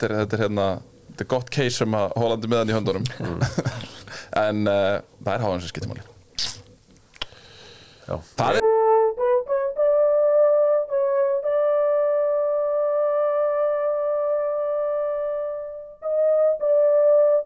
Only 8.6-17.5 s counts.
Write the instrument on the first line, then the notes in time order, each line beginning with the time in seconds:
horn
8.60 A4
9.17 B4
9.46 C#5
9.76 D5
10.88 C#5
11.43 D5
16.02 D#5
16.60 D5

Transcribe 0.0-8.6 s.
er, þetta er hérna Þetta er gott case sem að Hólandi með hann í höndunum. En uh, það er HM sem skiptir máli já. Það